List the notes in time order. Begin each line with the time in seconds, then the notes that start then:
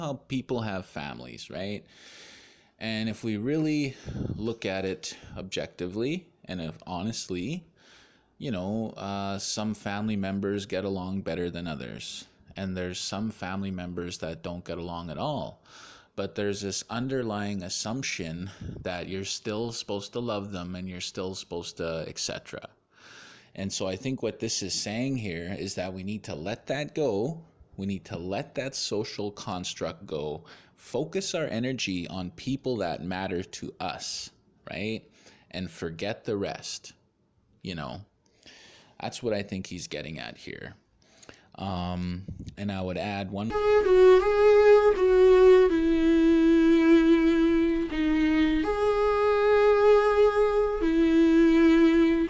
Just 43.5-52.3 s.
43.50 G#4
43.85 F#4
44.20 G#4
44.96 F#4
45.69 E4
47.90 D#4
48.63 G#4
50.81 E4